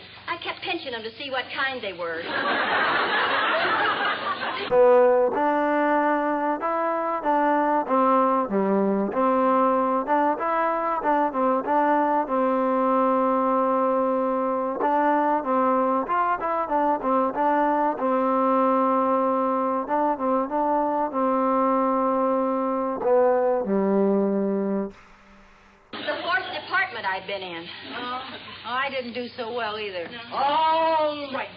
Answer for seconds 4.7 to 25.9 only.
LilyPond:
\new Staff \with { instrumentName = "trombone" } { \time 4/4 \tempo 4 = 95 b4 d'2 e'4 | d'4 c'4 g4 c'4~ | c'8 d'8 e'4 d'8 c'8 d'4 | c'1 |
d'4 c'4 f'8 e'8 d'8 c'8 | d'4 c'2. | d'8 c'8 d'4 c'2~ | c'4 b4 g2 | }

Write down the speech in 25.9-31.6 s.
is the fourth department I've been in. Oh, I didn't do so well either. All right,